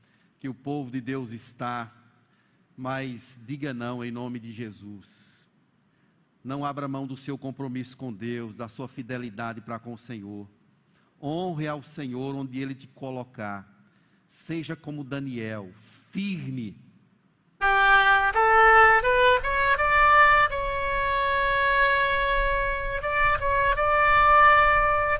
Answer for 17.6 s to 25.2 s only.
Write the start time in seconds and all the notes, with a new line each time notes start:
17.60 G4
18.34 A4
19.03 B4
19.43 C#5
19.77 D5
20.50 C#5
23.02 D5
23.40 C#5
23.75 D5